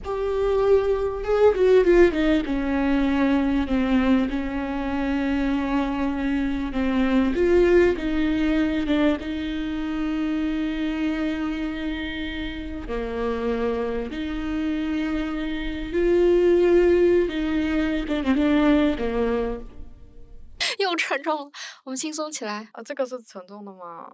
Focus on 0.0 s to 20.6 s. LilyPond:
\new Staff \with { instrumentName = "viola" } { \time 4/4 \tempo 4 = 98 g'2 gis'8 fis'8 f'8 dis'8 | cis'2 c'4 cis'4~ | cis'2. c'4 | f'4 dis'4. d'8 dis'4~ |
dis'1~ | dis'4 ais2 dis'4~ | dis'2 f'2~ | f'16 dis'4~ dis'16 d'16 c'16 d'4 ais4 | }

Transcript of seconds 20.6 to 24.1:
又沉重了？我们轻松起来。啊，这个是沉重的吗？